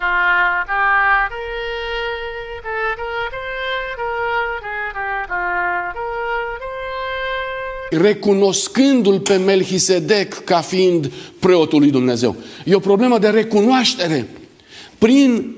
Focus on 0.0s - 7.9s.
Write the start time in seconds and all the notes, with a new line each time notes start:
0.00 F4
0.67 G4
1.30 A#4
2.63 A4
2.97 A#4
3.31 C5
3.97 A#4
4.61 G#4
4.94 G4
5.28 F4
5.94 A#4
6.60 C5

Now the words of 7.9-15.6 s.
recunoscându-l pe Melchisedec ca fiind preotul lui Dumnezeu. E o problemă de recunoaștere. Prin